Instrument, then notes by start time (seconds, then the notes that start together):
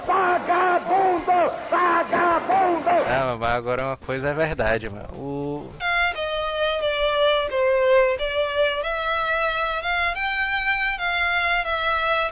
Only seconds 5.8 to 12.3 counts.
violin
5.80 F5
6.15 D#5
6.81 D5
7.50 C5
8.19 D5
8.82 E5
9.82 F5
10.15 G5
10.98 F5
11.64 E5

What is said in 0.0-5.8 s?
vagabundo, vagabundo. Ah, mas agora uma coisa é verdade, mano. O...